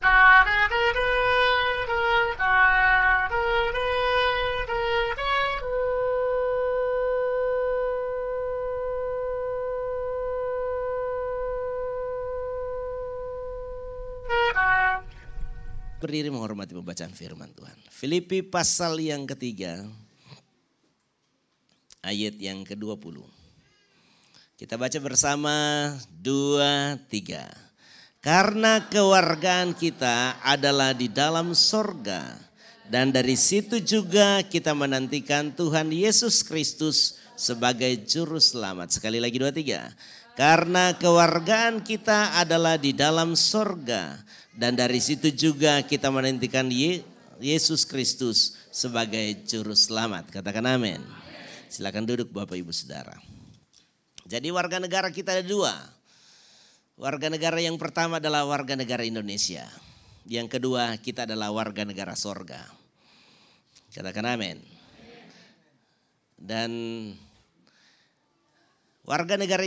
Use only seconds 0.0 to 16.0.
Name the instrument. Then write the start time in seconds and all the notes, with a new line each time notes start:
oboe
0.02 F#4
0.45 G#4
0.70 A#4
0.94 B4
1.87 A#4
2.38 F#4
3.30 A#4
3.73 B4
4.67 A#4
5.17 C#5
5.61 B4
14.28 A#4
14.54 F#4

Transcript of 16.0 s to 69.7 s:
berdiri menghormati pembacaan firman Tuhan. Filipi pasal yang ketiga ayat yang ke-20. Kita baca bersama dua tiga. Karena kewargaan kita adalah di dalam sorga. Dan dari situ juga kita menantikan Tuhan Yesus Kristus sebagai juru selamat. Sekali lagi dua tiga. Karena kewargaan kita adalah di dalam sorga. Dan dari situ juga kita menantikan Yesus Kristus sebagai juru selamat. Katakan amin. Silakan duduk Bapak Ibu Saudara. Jadi warga negara kita ada dua. Warga negara yang pertama adalah warga negara Indonesia. Yang kedua kita adalah warga negara sorga. Katakan amin. Dan Warga negara